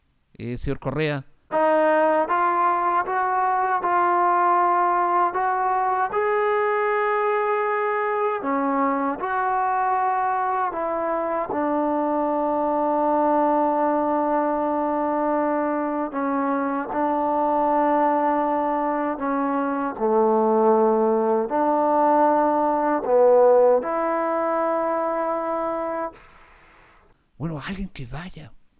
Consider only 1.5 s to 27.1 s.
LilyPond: \new Staff \with { instrumentName = "trombone" } { \time 4/4 \tempo 4 = 78 dis'4 f'4 fis'4 f'4~ | f'4 fis'4 gis'2~ | gis'4 cis'4 fis'2 | e'4 d'2.~ |
d'2. cis'4 | d'2. cis'4 | a2 d'2 | b4 e'2. | }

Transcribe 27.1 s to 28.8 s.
bueno, alguien que vaya.